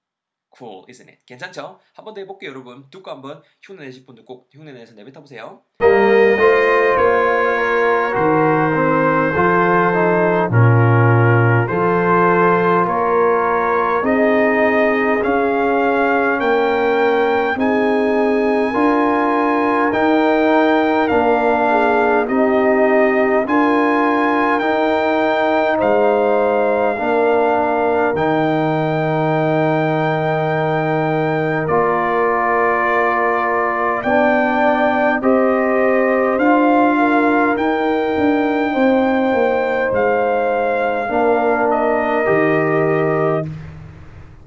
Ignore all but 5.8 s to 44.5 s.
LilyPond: <<
  \new Staff \with { instrumentName = "trumpet" } { \time 4/4 \tempo 4 = 51 dis''4 cis''4 c''2 | ais'4 c''4 cis''4 dis''4 | f''4 g''4 gis''2 | g''4 f''4 dis''4 gis''4 |
g''4 f''2 g''4~ | g''2 d''2 | g''4 dis''4 f''4 g''4~ | g''4 f''4. dis''4. | }
  \new Staff \with { instrumentName = "horn" } { \time 4/4 ais'8 c''4 ais'4. a'4 | f'4 a'4 ais'4 gis'4~ | gis'4 ais'4 gis'4 ais'4~ | ais'4. gis'8 g'4 ais'4~ |
ais'4 c''4 ais'2~ | ais'1 | d''4 c''4. ais'4. | c''2 ais'2 | }
  \new Staff \with { instrumentName = "trombone" } { \time 4/4 ais8 f'4. fis'8 c'8 f'8 dis'8 | cis'4 f'2 dis'4 | cis'2 dis'4 f'4 | dis'4 d'4 dis'4 f'4 |
dis'2 d'4 dis'4~ | dis'2 f'2 | d'4 g'4 f'4 dis'4~ | dis'2 d'4 g'4 | }
  \new Staff \with { instrumentName = "tuba" } { \time 4/4 g8 a8 ais4 dis4 f4 | ais,4 f4 ais4 c'4 | cis'4 ais4 c'4 d'4 | dis'4 ais4 c'4 d'4 |
dis'4 gis4 ais4 dis4~ | dis2 ais2 | b4 c'4 d'4 dis'8 d'8 | c'8 ais8 gis4 ais4 dis4 | }
>>